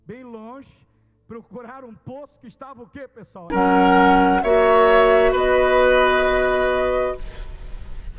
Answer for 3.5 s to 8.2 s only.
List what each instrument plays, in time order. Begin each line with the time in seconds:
3.50 bassoon F#3, clarinet C#4, oboe A#4, flute F#5
4.42 bassoon A#3, clarinet F#4, oboe C#5, flute E5
5.31 bassoon B3, oboe B4, flute D#5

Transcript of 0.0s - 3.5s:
bem longe, procuraram um poço que estava o quê, pessoal?